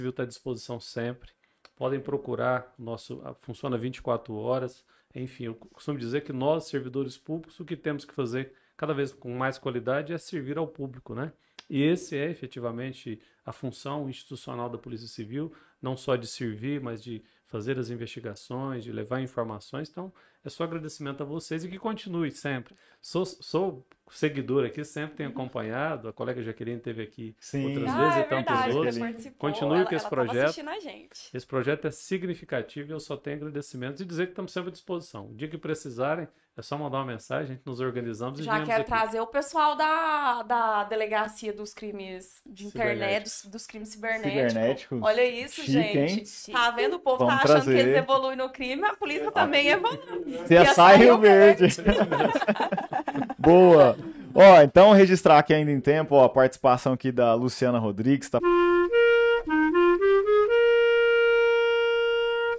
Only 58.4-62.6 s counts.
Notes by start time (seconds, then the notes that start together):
58.40 F4
58.89 A#4
59.46 D#4
59.71 F4
59.98 G4
60.23 G#4
60.47 A#4